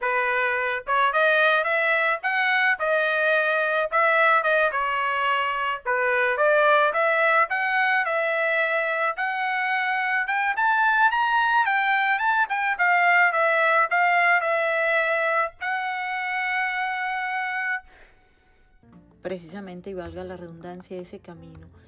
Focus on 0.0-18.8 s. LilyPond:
\new Staff \with { instrumentName = "trumpet" } { \time 4/4 \tempo 4 = 108 b'4. cis''8 dis''4 e''4 | fis''4 dis''2 e''4 | dis''8 cis''2 b'4 d''8~ | d''8 e''4 fis''4 e''4.~ |
e''8 fis''2 g''8 a''4 | ais''4 g''4 a''8 g''8 f''4 | e''4 f''4 e''2 | fis''1 | }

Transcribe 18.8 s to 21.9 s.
precisamente y valga la redundancia ese camino,